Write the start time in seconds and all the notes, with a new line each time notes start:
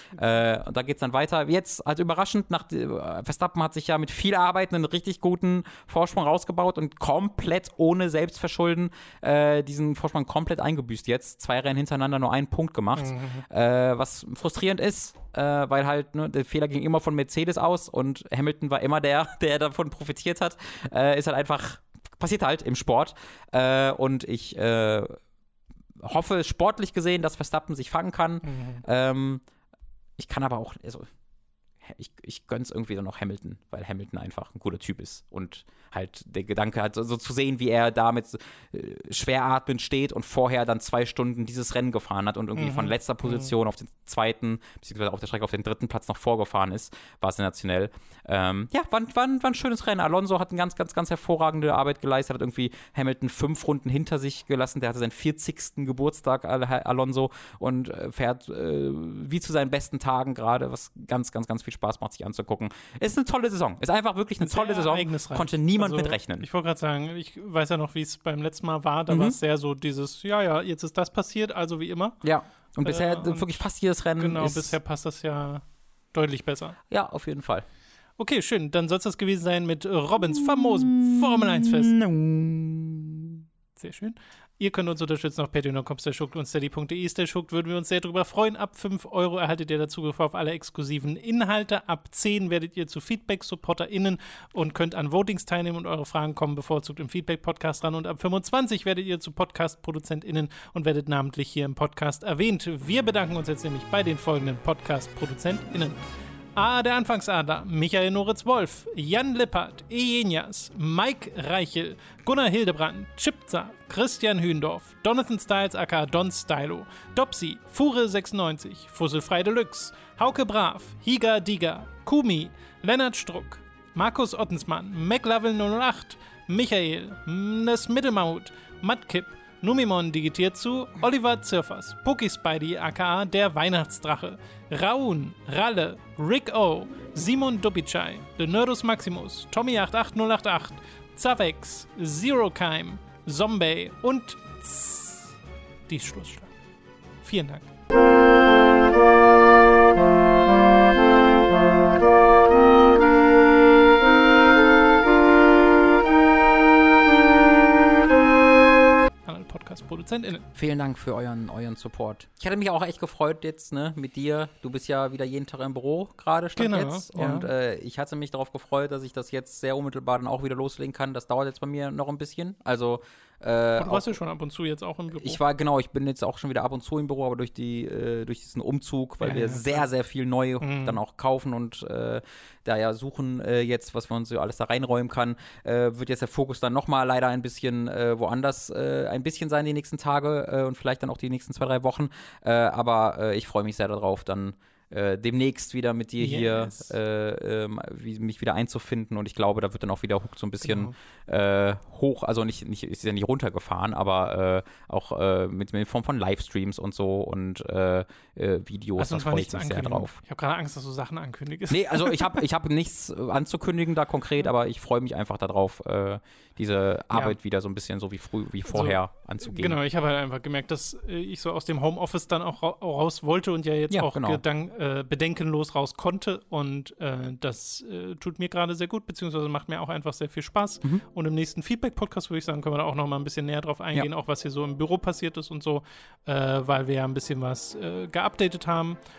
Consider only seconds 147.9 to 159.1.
147.90 A#3 C4 F4 C5
148.44 A3
148.91 A#3 D5
149.94 F3 A3 C5
150.45 G3 A#3
150.94 A3 C4
151.49 F3 A3
151.99 A#3 D5
152.49 C4 D#5
152.97 D4 A#4 F5
153.98 C4 D#4
154.55 A4
155.02 D4 F4 A#4
156.01 D#4 G5
157.05 D4
158.08 C4 C5 G#5